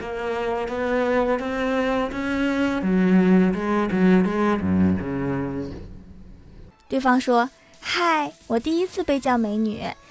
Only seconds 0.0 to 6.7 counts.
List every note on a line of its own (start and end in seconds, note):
0.00 0.68 A#3
0.68 1.39 B3
1.39 2.10 C4
2.11 2.82 C#4
2.82 3.53 F#3
3.54 3.90 G#3
3.91 4.24 F#3
4.24 4.60 G#3
4.61 4.96 F#2
4.99 5.70 C#3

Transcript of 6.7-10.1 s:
对方说：“嗨，我第一次被叫美女。”